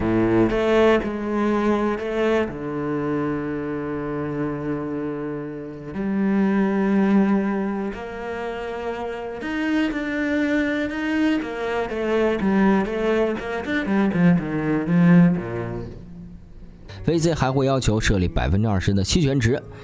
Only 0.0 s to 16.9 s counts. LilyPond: \new Staff \with { instrumentName = "cello" } { \time 4/4 \tempo 4 = 121 a,4 a4 gis2 | a4 d2.~ | d1 | g1 |
ais2. dis'4 | d'2 dis'4 ais4 | a4 g4 a4 ais8 d'8 | g8 f8 dis4 f4 ais,4 | }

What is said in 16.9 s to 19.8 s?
，VC 还会要求设立百分之二十的期权池。